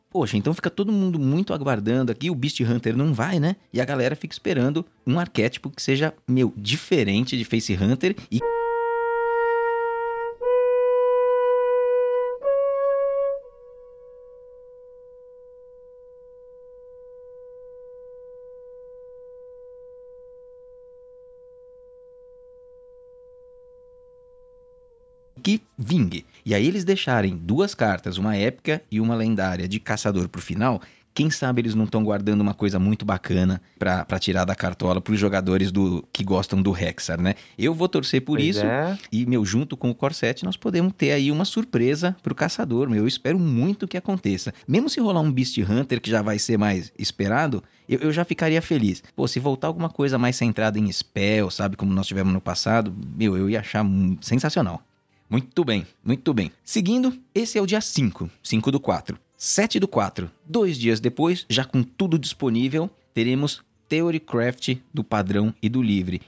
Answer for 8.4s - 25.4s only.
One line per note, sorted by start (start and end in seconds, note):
8.40 10.36 A#4
10.40 12.40 B4
12.41 13.41 C#5
13.41 25.37 B4